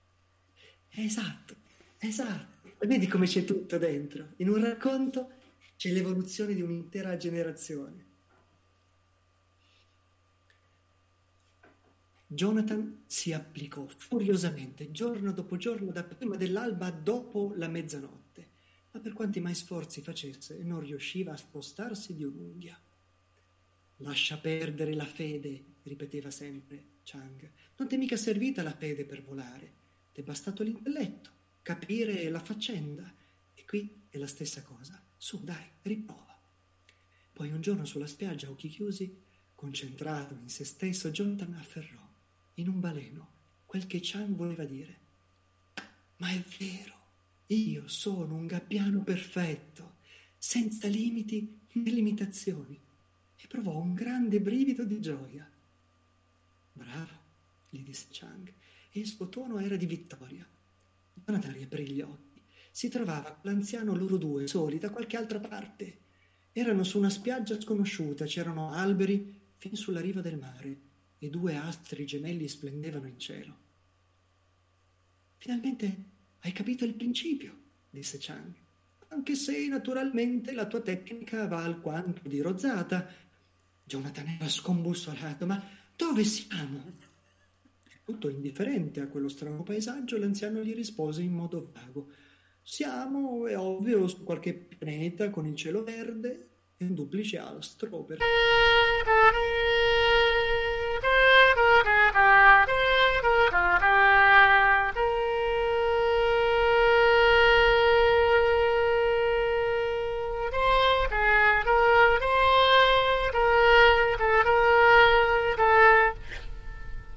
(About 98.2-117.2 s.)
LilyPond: \new Staff \with { instrumentName = "oboe" } { \time 4/4 \tempo 4 = 107 ais'4. a'8 ais'2~ | ais'4 c''4 ais'8 gis'8 g'4 | c''4 ais'8 f'8 g'2 | ais'1~ |
ais'1~ | ais'2 c''4 gis'4 | ais'4 c''2 ais'4~ | ais'8 a'8 ais'2 a'4 | }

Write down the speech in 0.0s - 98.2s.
Esatto, esatto. Vedi come c'è tutto dentro. In un racconto c'è l'evoluzione di un'intera generazione. Jonathan si applicò furiosamente giorno dopo giorno, da prima dell'alba a dopo la mezzanotte ma per quanti mai sforzi facesse non riusciva a spostarsi di un'unghia. Lascia perdere la fede, ripeteva sempre Chang. Non ti è mica servita la fede per volare, ti è bastato l'intelletto, capire la faccenda. E qui è la stessa cosa. Su, dai, riprova. Poi un giorno sulla spiaggia, occhi chiusi, concentrato in se stesso, Jonathan afferrò, in un baleno, quel che Chang voleva dire. Ma è vero! Io sono un gabbiano perfetto, senza limiti né limitazioni, e provò un grande brivido di gioia. Bravo, gli disse Chang, e il suo tono era di vittoria. Jonathan riaprì gli occhi. Si trovava l'anziano loro due, soli, da qualche altra parte. Erano su una spiaggia sconosciuta, c'erano alberi fin sulla riva del mare e due astri gemelli splendevano in cielo. Finalmente hai capito il principio, disse Chang. Anche se naturalmente la tua tecnica va alquanto dirozzata. Jonathan era scombussolato. Ma dove siamo? Tutto indifferente a quello strano paesaggio, l'anziano gli rispose in modo vago. Siamo, è ovvio, su qualche pianeta con il cielo verde e un duplice astro per